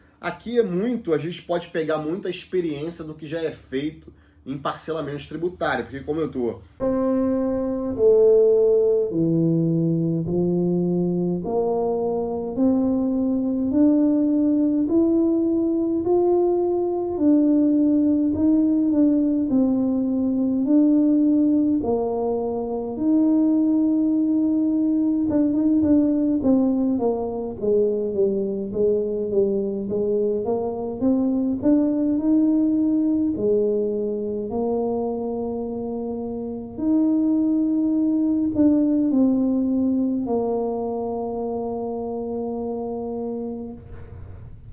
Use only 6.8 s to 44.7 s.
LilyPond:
\new Staff \with { instrumentName = "tuba" } { \time 4/4 \tempo 4 = 52 c'4 a4 e4 f4 | ais4 c'4 d'4 e'4 | f'4 d'4 dis'8 d'8 c'4 | d'4 ais4 dis'2 |
d'16 dis'16 d'8 c'8 ais8 gis8 g8 gis8 g8 | gis8 ais8 c'8 d'8 dis'4 gis4 | ais2 dis'4. d'8 | c'4 ais2. | }